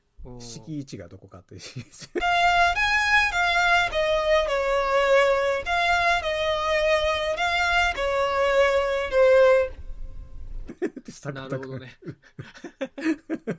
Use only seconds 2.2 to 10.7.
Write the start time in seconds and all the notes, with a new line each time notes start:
2.20 F5
2.75 G#5
3.31 F5
3.92 D#5
4.47 C#5
5.65 F5
6.22 D#5
7.36 F5
7.95 C#5
9.10 C5